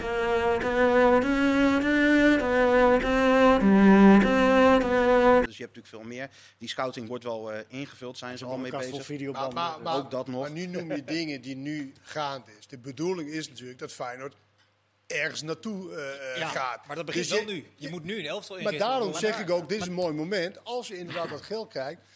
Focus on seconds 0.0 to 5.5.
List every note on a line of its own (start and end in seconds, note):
0.00 0.61 A#3
0.62 1.22 B3
1.22 1.82 C#4
1.82 2.39 D4
2.39 3.00 B3
3.02 3.61 C4
3.61 4.21 G3
4.23 4.81 C4
4.81 5.42 B3